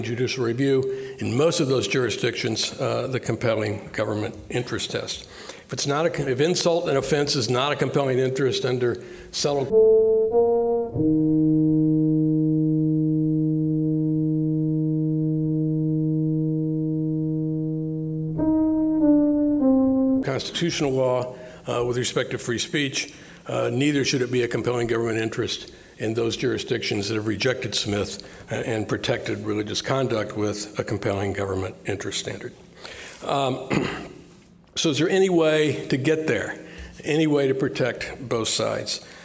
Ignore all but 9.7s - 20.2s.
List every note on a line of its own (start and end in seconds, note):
9.70 10.31 A3
10.31 10.92 A#3
10.95 18.37 D#3
18.38 19.00 D#4
19.00 19.59 D4
19.59 20.21 C4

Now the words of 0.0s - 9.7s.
judicial review. In most of those jurisdictions, uh, the compelling government interest test. If it's not a, if insult and offense is not a compelling interest under settled